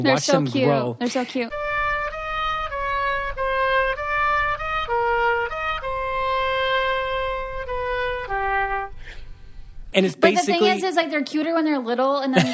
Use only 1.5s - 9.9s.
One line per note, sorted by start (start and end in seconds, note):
1.50 2.11 D5
2.11 2.70 D#5
2.70 3.32 C#5
3.36 3.96 C5
3.96 4.58 D5
4.58 4.88 D#5
4.88 5.50 A#4
5.50 5.80 D#5
5.82 7.67 C5
7.67 8.28 B4
8.28 8.90 G4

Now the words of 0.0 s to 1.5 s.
They're watch so them cute. grow. They're so cute.